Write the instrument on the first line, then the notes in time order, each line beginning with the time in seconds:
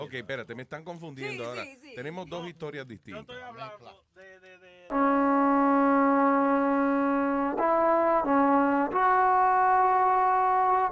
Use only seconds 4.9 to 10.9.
trombone
4.90 C#4
7.58 E4
8.24 C#4
8.91 F#4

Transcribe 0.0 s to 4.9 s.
Ok, espérate, me están confundiendo Sí, ahora. sí, sí. Tenemos dos No, historias Yo distintas. estoy hablando de, de, de, de